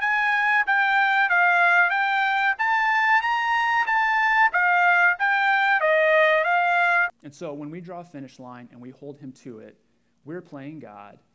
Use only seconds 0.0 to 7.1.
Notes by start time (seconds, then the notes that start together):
0.00 G#5
0.66 G5
1.29 F5
1.90 G5
2.58 A5
3.21 A#5
3.86 A5
4.52 F5
5.18 G5
5.80 D#5
6.43 F5